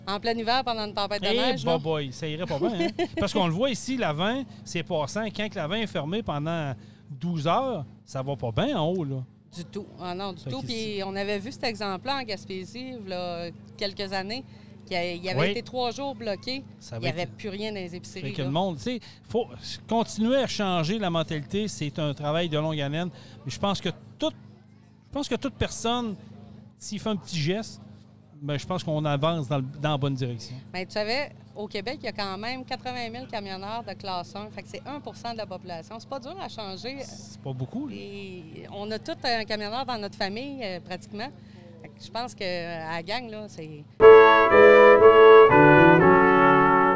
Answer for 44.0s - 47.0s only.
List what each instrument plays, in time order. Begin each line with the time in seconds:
44.00 tuba A3, trombone E4, horn A4, trumpet C#5
44.50 tuba G#3, horn B4, trumpet D5
44.98 tuba A3, horn A4, trumpet C#5
45.49 tuba D3, trombone D4, horn F#4, trumpet B4
45.76 tuba E3
45.99 tuba F#3, trombone C#4, trumpet A4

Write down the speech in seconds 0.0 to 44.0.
en plein hiver pendant une tempête de Eh, neige. bah, boy, ça irait pas bien. hein? Parce qu'on le voit ici, l'avant, c'est passant. Quand l'avant est fermé pendant 12 heures, ça va pas bien en haut. Là. Du tout. Ah non, du Fait tout. Puis on avait vu cet exemple-là en Gaspésie, a quelques années, il y avait Oui. été trois jours bloqué. Ça Il n'y avait être- plus rien dans les épiceries. que là. le monde, tu sais, faut continuer à changer la mentalité. C'est un travail de longue haleine. Mais je pense que toute, je pense que toute personne, s'il fait un petit geste, ben, je pense qu'on avance dans, le- dans la bonne direction. Ben, tu savais, au Québec, il y a quand même 80 000 camionneurs de classe 1. Fait que c'est 1% de la population. C'est pas dur à changer. C'est pas beaucoup. là. Et on a tout un camionneur dans notre famille, euh, pratiquement. Fait que je pense que euh, à la gang, là, c'est